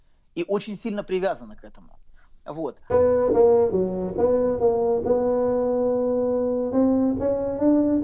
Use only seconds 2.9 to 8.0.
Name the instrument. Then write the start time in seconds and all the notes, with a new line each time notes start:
tuba
2.90 B3
3.33 A#3
3.71 F#3
4.17 B3
4.59 A#3
5.05 B3
6.72 C4
7.19 C#4
7.58 D4